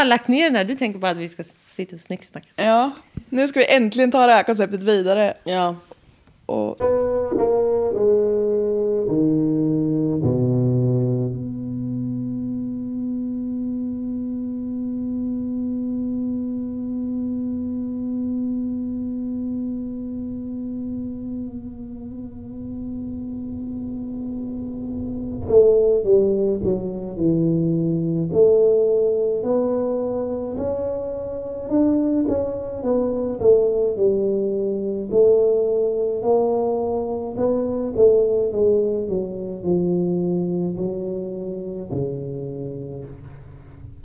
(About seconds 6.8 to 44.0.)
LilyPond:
\new Staff \with { instrumentName = "tuba" } { \time 4/4 \tempo 4 = 53 b8 ais8 gis4 dis4 b,4 | b1~ | b1~ | b1~ |
b8 a8 g8 fis8 e4 a4 | b4 cis'4 d'8 cis'8 b8 a8 | g4 a4 ais4 b8 a8 | gis8 fis8 f4 fis4 cis4 | }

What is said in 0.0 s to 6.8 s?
lagt ner den här. Du tänker bara att vi ska sitta och snicksnacka. ja, nu ska vi äntligen ta det här konceptet vidare Ja. och